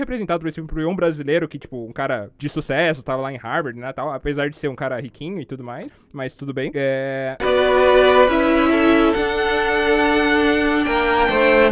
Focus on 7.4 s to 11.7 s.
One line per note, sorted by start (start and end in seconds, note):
7.40 8.27 B3
7.40 8.26 F#4
7.40 8.69 B4
7.40 8.29 D5
8.27 9.13 C#4
8.27 9.15 E4
8.27 9.13 E5
8.71 10.85 A4
9.13 10.85 D4
9.13 11.71 D4
9.13 10.84 F#5
10.84 11.28 A#3
10.84 11.29 A#4
10.84 11.70 G5
11.29 11.71 A3
11.29 11.71 C5